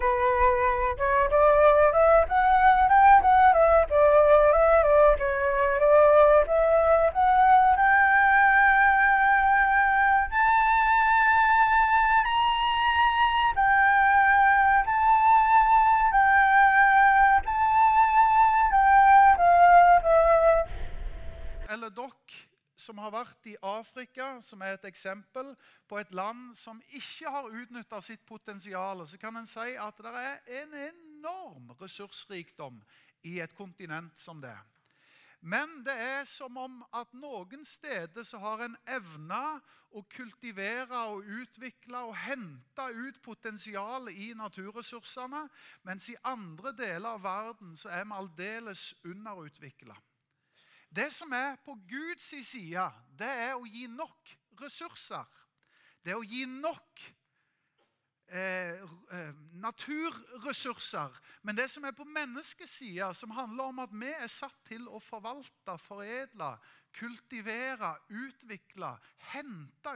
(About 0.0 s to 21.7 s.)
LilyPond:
\new Staff \with { instrumentName = "flute" } { \time 4/4 \tempo 4 = 93 b'4. cis''8 d''4 e''8 fis''8~ | fis''8 g''8 fis''8 e''8 d''4 e''8 d''8 | cis''4 d''4 e''4 fis''4 | g''1 |
a''2. ais''4~ | ais''4 g''2 a''4~ | a''4 g''2 a''4~ | a''4 g''4 f''4 e''4 | }